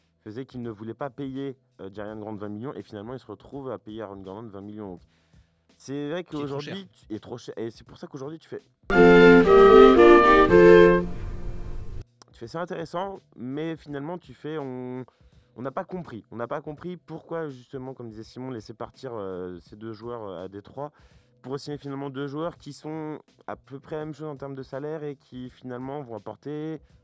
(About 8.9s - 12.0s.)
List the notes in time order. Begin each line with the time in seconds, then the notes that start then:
8.90 F3 C4 A4 F5
9.43 G3 A#3 G4 D#5
9.66 A3 C4
9.95 A#3 D4 F4 D5
10.23 D#4 G4
10.48 F3 F4 A4 C5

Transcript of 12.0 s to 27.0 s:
tu fais c'est intéressant, mais finalement, tu fais, on on n'a pas compris. On n'a pas compris pourquoi, justement, comme disait Simon, laisser partir euh, ces deux joueurs euh, à Détroit pour signer finalement deux joueurs qui sont à peu près la même chose en termes de salaire et qui finalement vont apporter,